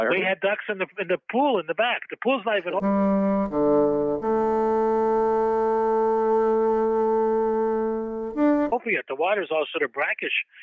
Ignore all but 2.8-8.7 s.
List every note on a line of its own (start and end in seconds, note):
2.80 3.49 G3
3.50 4.19 D3
4.20 8.34 A3
8.34 8.69 D4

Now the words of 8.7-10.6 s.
open yet. The water's all sort of brackish,